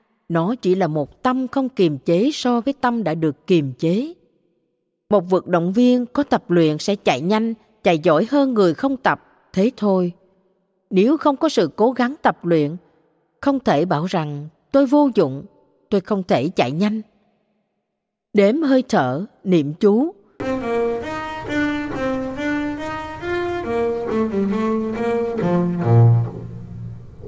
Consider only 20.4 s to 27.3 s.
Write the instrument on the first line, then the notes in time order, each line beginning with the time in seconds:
double bass
20.40 C4
20.61 A#3
21.02 D#4
21.48 D4
21.94 C4
22.36 D4
22.77 D#4
23.21 F4
23.64 A#3
24.10 A3
24.30 G3
24.51 A3
24.96 A#3
25.41 F3
25.83 A#2